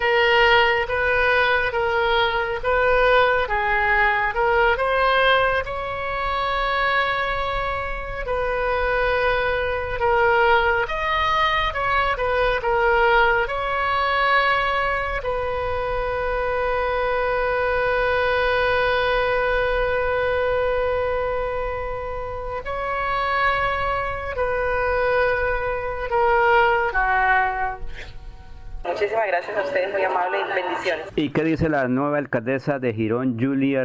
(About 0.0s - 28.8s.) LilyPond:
\new Staff \with { instrumentName = "oboe" } { \time 4/4 \tempo 4 = 69 ais'4 b'4 ais'4 b'4 | gis'4 ais'8 c''4 cis''4.~ | cis''4. b'2 ais'8~ | ais'8 dis''4 cis''8 b'8 ais'4 cis''8~ |
cis''4. b'2~ b'8~ | b'1~ | b'2 cis''2 | b'2 ais'4 fis'4 | }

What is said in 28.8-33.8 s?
muchísimas gracias a ustedes, muy amables y bendiciones. ¿Y qué dice la nueva alcaldesa de Girón, Julia